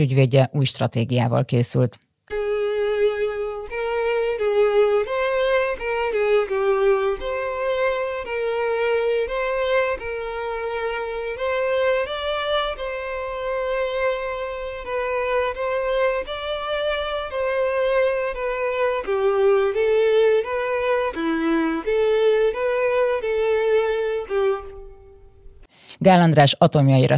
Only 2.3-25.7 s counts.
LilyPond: \new Staff \with { instrumentName = "violin" } { \time 4/4 \tempo 4 = 86 gis'2 ais'4 gis'4 | c''4 ais'8 gis'8 g'4 c''4~ | c''8 ais'4. c''4 ais'4~ | ais'4 c''4 d''4 c''4~ |
c''2 b'4 c''4 | d''4. c''4. b'4 | g'4 a'4 b'4 e'4 | a'4 b'4 a'4. g'8 | }